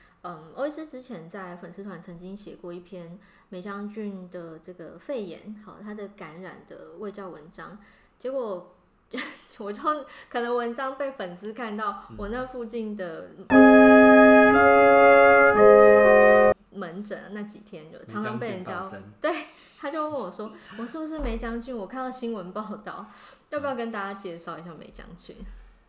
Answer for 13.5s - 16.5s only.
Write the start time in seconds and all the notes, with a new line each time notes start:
13.50 C4 G#4 D#5 G#5
14.51 C#4 C#5 F5
15.53 G#3 C5 D#5
16.03 F#4